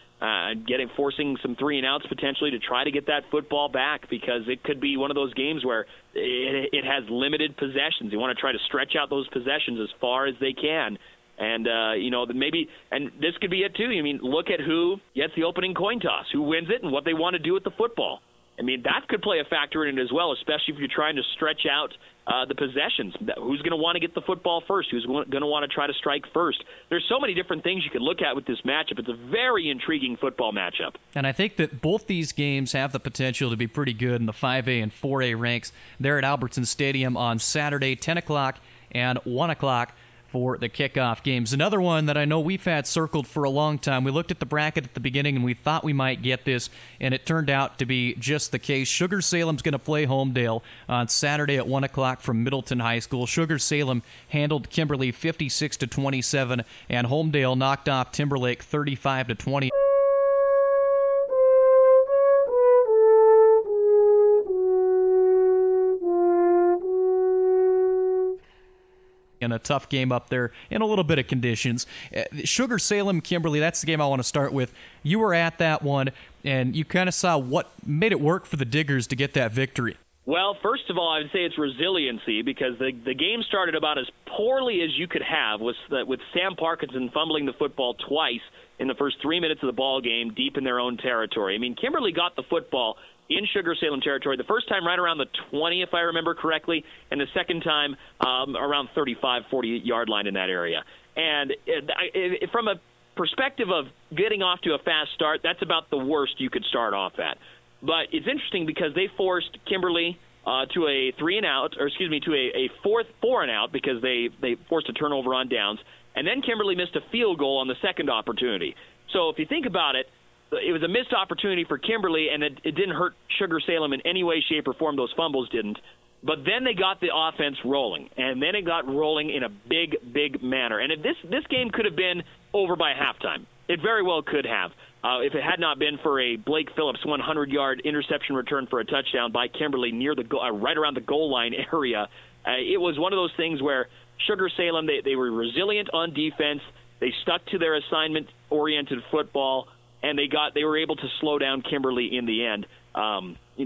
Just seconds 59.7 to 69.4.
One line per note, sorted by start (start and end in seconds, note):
59.70 61.28 C#5
61.29 62.06 C5
62.06 62.46 C#5
62.47 62.85 B4
62.85 63.64 A4
63.65 64.44 G#4
64.45 66.01 F#4
66.01 66.79 F4
66.80 68.38 F#4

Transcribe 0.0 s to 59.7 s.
uh, getting forcing some three and outs potentially to try to get that football back because it could be one of those games where it, it has limited possessions. You want to try to stretch out those possessions as far as they can. And uh, you know, maybe, and this could be it too. I mean, look at who gets the opening coin toss, who wins it, and what they want to do with the football. I mean, that could play a factor in it as well, especially if you're trying to stretch out uh, the possessions. Who's going to want to get the football first? Who's going to want to try to strike first? There's so many different things you could look at with this matchup. It's a very intriguing football matchup. And I think that both these games have the potential to be pretty good in the 5A and 4A ranks. They're at Albertson Stadium on Saturday, 10 o'clock and 1 o'clock for the kickoff games. Another one that I know we've had circled for a long time. We looked at the bracket at the beginning and we thought we might get this, and it turned out to be just the case. Sugar Salem's going to play Homedale on Saturday at 1 o'clock from Middleton High School. Sugar Salem handled Kimberly 56 to 27, and Homedale knocked off Timberlake 35 to 20